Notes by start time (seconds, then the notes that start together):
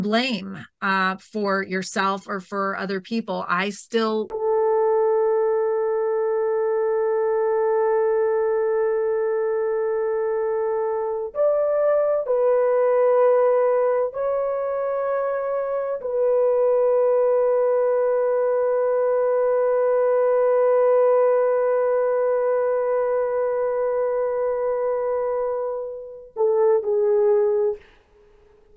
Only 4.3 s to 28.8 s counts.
4.30 A4
11.34 D5
12.26 B4
14.13 C#5
16.01 B4
26.36 A4
26.83 G#4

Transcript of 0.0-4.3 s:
blame uh, for yourself or for other people i still